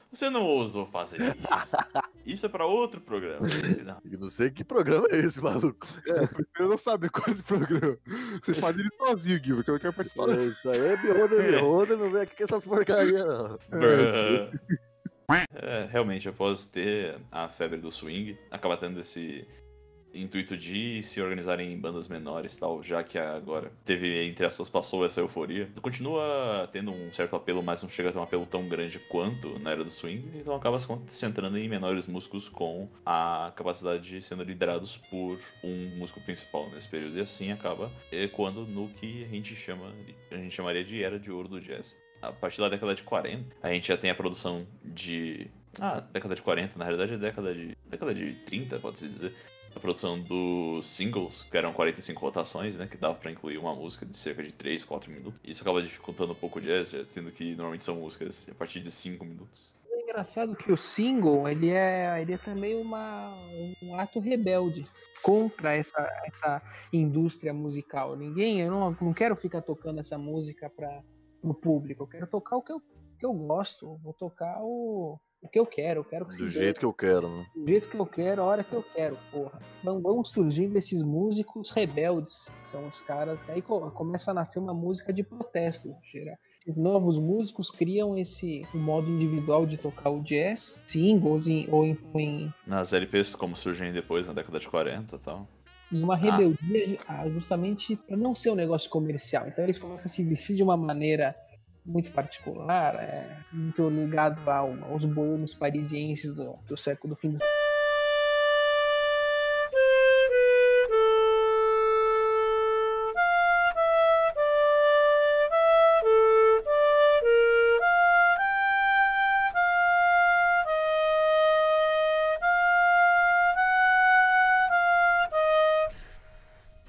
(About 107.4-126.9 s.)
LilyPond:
\new Staff \with { instrumentName = "clarinet" } { \time 4/4 \tempo 4 = 104 d''1 | c''4 b'4 a'2~ | a'2 f''4 e''4 | d''2 e''4 a'4 |
d''4 ais'4 f''4 g''4~ | g''4 f''2 dis''4~ | dis''2 f''2 | fis''2 f''4 dis''4 | }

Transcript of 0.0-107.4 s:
Você não ousou fazer isso. Isso é pra outro programa. Não. Eu não sei que programa é esse, maluco. Eu não sabe qual é esse programa. Você faz ele sozinho, Guilherme, que eu não quero participar. É isso aí, é Beholder, Beholder, não vem aqui com essas porcarias, não. É, realmente, após ter a febre do swing, acaba tendo esse intuito de se organizarem em bandas menores tal, já que agora teve, entre aspas, passou essa euforia. Continua tendo um certo apelo, mas não chega a ter um apelo tão grande quanto na era do swing, então acaba se concentrando em menores músicos com a capacidade de sendo liderados por um músico principal nesse período, e assim acaba ecoando no que a gente chama, a gente chamaria de era de ouro do jazz a partir da década de 40, a gente já tem a produção de. Ah, década de 40, na realidade é década de. década de 30, pode-se dizer. A produção dos singles, que eram 45 rotações, né? Que dava pra incluir uma música de cerca de 3, 4 minutos. Isso acaba dificultando um pouco o jazz, sendo que normalmente são músicas a partir de 5 minutos. engraçado que o single, ele é, ele é também uma, um ato rebelde contra essa, essa indústria musical. Ninguém, eu não, não quero ficar tocando essa música para o público, eu quero tocar o que eu, que eu gosto, vou tocar o, o que eu quero, eu quero que Do jeito que eu quero, né? do jeito que eu quero, a hora que eu quero, porra. Vão, vão surgindo esses músicos rebeldes, que são os caras. Aí co- começa a nascer uma música de protesto, cheira. Esses novos músicos criam esse um modo individual de tocar o jazz, singles em- ou em, em Nas LPs, como surgem depois, na década de 40 e tal. e uma rebeldia ah, justamente para não ser um negócio comercial. Então eles começam a se vestir de uma maneira muito particular, é, muito ligado ao- aos boêmios parisienses do, do século do fim do